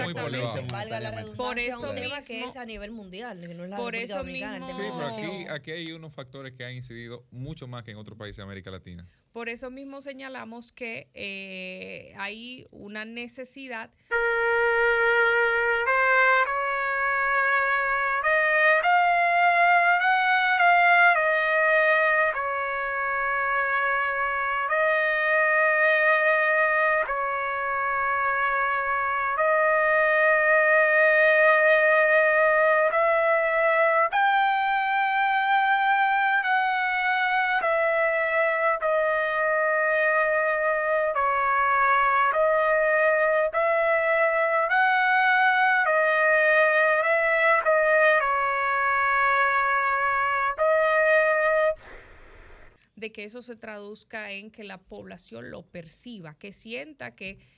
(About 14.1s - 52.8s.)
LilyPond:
\new Staff \with { instrumentName = "trumpet" } { \time 4/4 \tempo 4 = 51 ais'4. c''8 cis''4. dis''8 | f''4 fis''8 f''8 dis''4 cis''4~ | cis''4 dis''2 cis''4~ | cis''4 dis''2. |
e''4 g''2 fis''4 | e''4 dis''2 cis''4 | dis''4 e''4 fis''4 dis''4 | e''8 dis''8 cis''2 dis''4 | }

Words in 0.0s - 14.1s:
muy por debajo. Valga la Monetariamente. Por eso un tema que es a nivel mundial, que no es la por eso el mismo- Sí, pero aquí, aquí hay unos factores que han incidido mucho más que en otros países de América Latina. Por eso mismo señalamos que eh, hay una necesidad